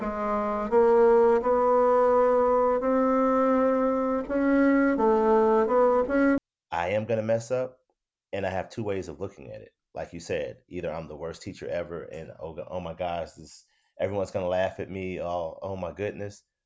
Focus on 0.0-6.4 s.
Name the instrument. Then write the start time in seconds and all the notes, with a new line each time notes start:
bassoon
0.00 G#3
0.69 A#3
1.41 B3
2.80 C4
4.28 C#4
4.97 A3
5.67 B3
6.07 C#4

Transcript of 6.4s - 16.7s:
I am gonna mess up, and I have two ways of looking at it. Like you said, either I'm the worst teacher ever, and oh, oh my gosh, this everyone's gonna laugh at me. Oh, oh my goodness,